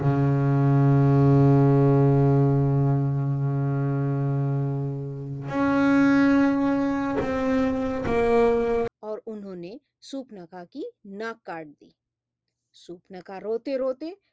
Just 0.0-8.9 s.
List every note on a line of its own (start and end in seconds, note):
0.00 5.48 C#3
5.48 7.17 C#4
7.20 8.04 C4
8.06 8.88 A#3